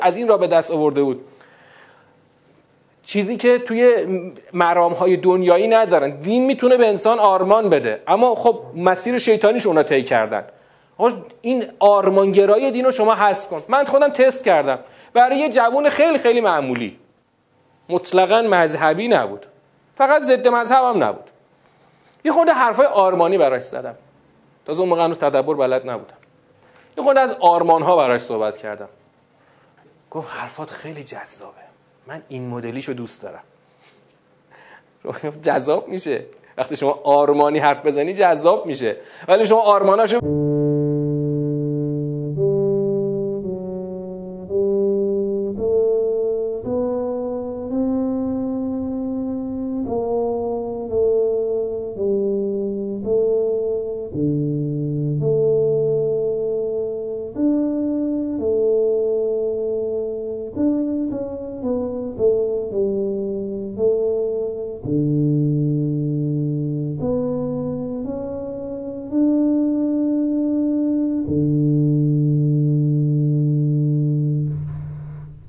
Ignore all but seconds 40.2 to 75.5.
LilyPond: \new Staff \with { instrumentName = "tuba" } { \time 4/4 \tempo 4 = 56 d2 g4 fis4 | g4 a4 b4 c'4~ | c'4 ais4 a4 g4 | a4 d4 a2 |
d'4 a2 d'8 cis'8 | b8 a8 g4 a4 d4~ | d4 b4 cis'4 d'4~ | d'4 d2. | }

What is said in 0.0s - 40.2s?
از این را به دست آورده بود. چیزی که توی مرام های دنیایی ندارن. دین می‌تونه به انسان آرمان بده اما خب مسیر شیطانیش اونا طی کردن. این آرمانگرایی دین رو شما حذف کن. من خودم تست کردم. برای یه جوون خیلی خیلی معمولی. مطلقا مذهبی نبود. فقط ضد مذهبم نبود. یه خورده حرفای آرمانی براش زدم. تازه اون موقع هنوز تدبر بلد نبودم. یه خورده از آرمان ها براش صحبت کردم. گفت حرفات خیلی جذابه. من این مدلیشو دوست دارم. جذاب میشه. وقتی شما آرمانی حرف بزنی جذاب میشه. ولی شما آرماناشو